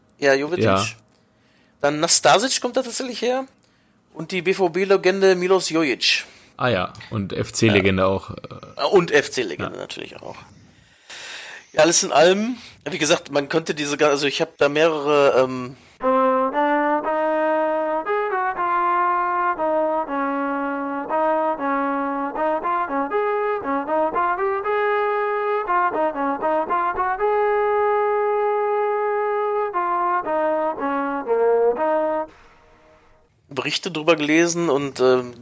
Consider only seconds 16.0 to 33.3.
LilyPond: \new Staff \with { instrumentName = "trombone" } { \time 4/4 \tempo 4 = 118 c'4 d'4 dis'2 | gis'8 fis'8 f'2 dis'4 | cis'2 dis'4 cis'4~ | cis'8 dis'8 f'8 cis'8 gis'4 cis'8 dis'8 |
f'8 g'8 gis'2 f'8 dis'8 | cis'8 dis'8 f'8 fis'8 gis'2~ | gis'2. f'4 | dis'4 cis'4 ais4 dis'4 | }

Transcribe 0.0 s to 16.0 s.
Ja, Jovetic. Ja. Dann Nastasic kommt da tatsächlich her. Und die BVB-Legende Milos Jojic. Ah ja, und FC-Legende ja. auch. Äh, und FC-Legende ja. natürlich auch. Ja, alles in allem, wie gesagt, man könnte diese, also ich habe da mehrere ähm,